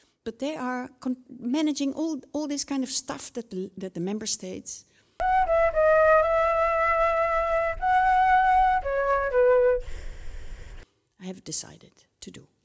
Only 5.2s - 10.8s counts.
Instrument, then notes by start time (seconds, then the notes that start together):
flute
5.20 F#5
5.46 E5
5.73 D#5
6.22 E5
7.79 F#5
8.82 C#5
9.31 B4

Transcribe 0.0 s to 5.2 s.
But they are managing all, all this kind of stuff that the, that the member states